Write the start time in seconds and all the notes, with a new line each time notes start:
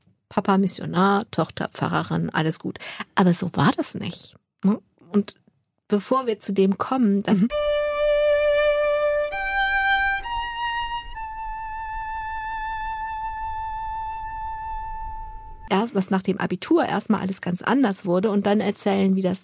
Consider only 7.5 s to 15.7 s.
7.50 D5
9.31 G5
10.23 A#5
11.14 A5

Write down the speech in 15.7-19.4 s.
erst, dass nach dem Abitur erstmal alles ganz anders wurde und dann erzählen, wie das